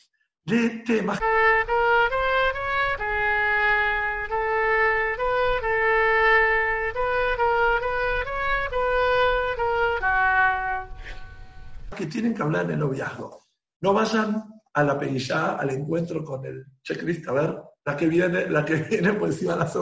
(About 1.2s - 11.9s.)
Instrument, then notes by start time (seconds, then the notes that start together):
oboe
1.20 A4
1.67 A#4
2.10 C5
2.53 C#5
2.98 G#4
4.29 A4
5.17 B4
5.61 A4
6.95 B4
7.37 A#4
7.81 B4
8.25 C#5
8.71 B4
9.57 A#4
10.00 F#4